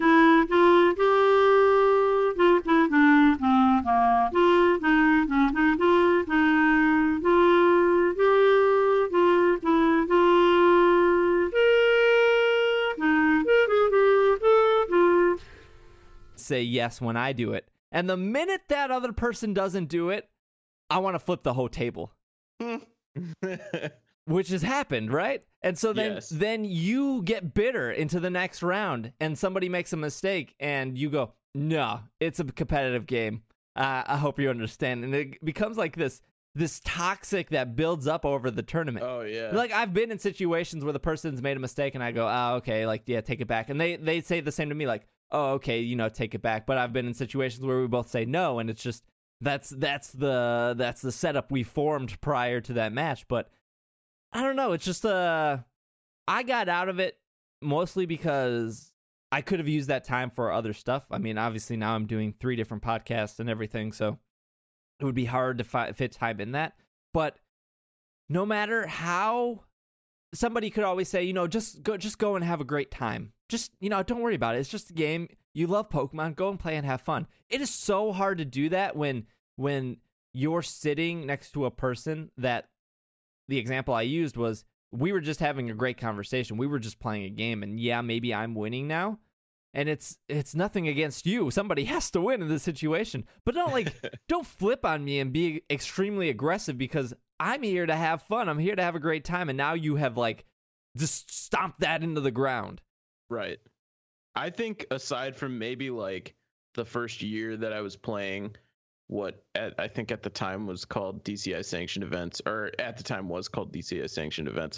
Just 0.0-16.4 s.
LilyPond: \new Staff \with { instrumentName = "clarinet" } { \time 4/4 \tempo 4 = 125 e'4 f'4 g'2~ | g'4 f'8 e'8 d'4 c'4 | ais4 f'4 dis'4 cis'8 dis'8 | f'4 dis'2 f'4~ |
f'4 g'2 f'4 | e'4 f'2. | ais'2. dis'4 | ais'8 gis'8 g'4 a'4 f'4 | }